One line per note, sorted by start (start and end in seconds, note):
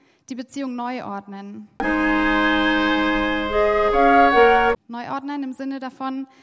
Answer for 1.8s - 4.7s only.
1.80 3.92 G#3
1.80 3.48 D#4
1.80 3.91 C5
1.80 3.49 G#5
3.49 4.33 G#4
3.49 3.92 D#5
3.91 4.34 C#4
3.91 4.75 C#5
3.91 4.29 F5
4.29 4.75 A#3
4.29 4.75 A#4
4.29 4.71 F#5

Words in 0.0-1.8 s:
die Beziehung neu ordnen.